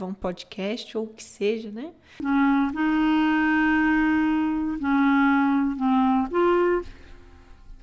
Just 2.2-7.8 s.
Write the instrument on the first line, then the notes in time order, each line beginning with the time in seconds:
clarinet
2.20 C#4
2.73 D#4
4.79 C#4
5.76 C4
6.30 F4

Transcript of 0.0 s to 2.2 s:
um podcast ou o que seja, né?